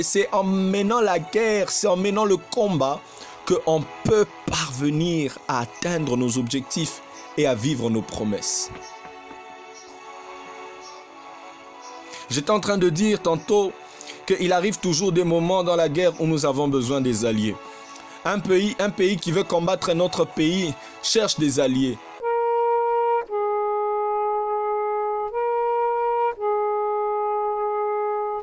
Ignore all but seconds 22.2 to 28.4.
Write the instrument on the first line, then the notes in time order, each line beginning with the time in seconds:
saxophone
22.20 A#4
23.28 G#4
25.30 A#4
26.36 G#4